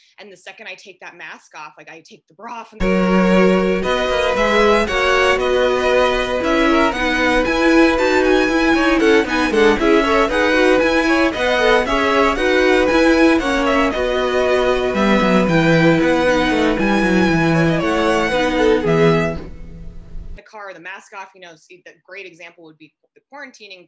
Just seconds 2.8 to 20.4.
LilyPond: <<
  \new Staff \with { instrumentName = "violin" } { \time 4/4 \tempo 4 = 116 cis''2 dis''4 e''4 | fis''4 dis''2 e''4 | fis''4 gis''4 a''8 gis''4. | fis''8 gis''8 fis''8 e''4 fis''4 gis''8~ |
gis''8 fis''4 e''4 fis''4 gis''8~ | gis''8 fis''8 e''8 dis''2 e''8~ | e''8 g''4 fis''4. gis''4~ | gis''4 fis''2 e''4 | }
  \new Staff \with { instrumentName = "violin" } { \time 4/4 ais'2 b'2 | cis''4 b'2~ b'8 ais'8 | b'2.~ b'8 cis''8 | a'8 b'8 a'8 gis'8 cis''8 b'4. |
cis''8 dis''4 cis''4 b'4.~ | b'8 cis''4 b'2~ b'8~ | b'1~ | b'8 cis''16 dis''16 cis''4 b'8 a'8 gis'4 | }
  \new Staff \with { instrumentName = "viola" } { \time 4/4 fis'2. gis'4 | fis'2. e'4 | dis'4 e'4 fis'4 e'4~ | e'8 dis'8 d'8 e'8 a'8 gis'8 fis'8 e'8~ |
e'8 b'8 a'8 gis'4 fis'4 e'8~ | e'8 cis'4 fis'2 b8~ | b8 e'4. dis'4 e'4~ | e'2 dis'4 b4 | }
  \new Staff \with { instrumentName = "cello" } { \time 4/4 fis2 b8 ais8 gis4 | ais4 b2 cis'4 | b4 e'4 dis'4 e'8 dis'8 | cis'8 b8 gis8 cis'4 dis'4 e'8~ |
e'8 b4 cis'4 dis'4 e'8~ | e'8 ais4 b2 g8 | fis8 e4 b4 a8 g8 fis8 | e4 a4 b4 e4 | }
>>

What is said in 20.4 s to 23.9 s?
the car, the mask off, you know, see, the great example would be the quarantining,